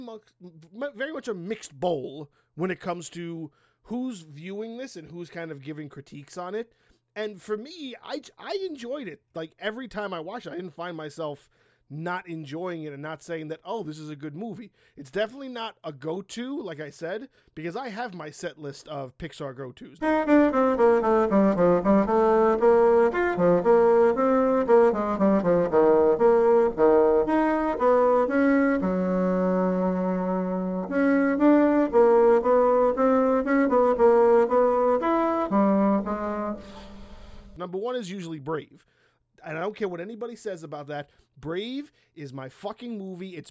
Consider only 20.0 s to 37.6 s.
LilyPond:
\new Staff \with { instrumentName = "bassoon" } { \time 4/4 \tempo 4 = 116 dis'8 d'8 c'8 ais8 a8 g8 f8 g8 | a4 ais4 f'8 f8 ais4 | c'4 ais8 gis8 g8 f8 dis4 | ais4 dis4 dis'4 b4 |
cis'4 fis2.~ | fis4 cis'4 d'4 ais4 | b4 c'4 cis'8 b8 ais4 | b4 e'4 g4 gis4 | }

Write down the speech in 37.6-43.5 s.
Number 1 is usually Brave. And I don't care what anybody says about that. Brave is my fucking movie. It's